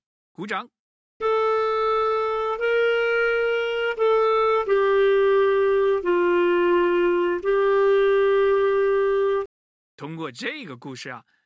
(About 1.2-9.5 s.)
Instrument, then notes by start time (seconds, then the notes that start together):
clarinet
1.20 A4
2.58 A#4
3.97 A4
4.66 G4
6.02 F4
7.42 G4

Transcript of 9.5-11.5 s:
通过这个故事啊，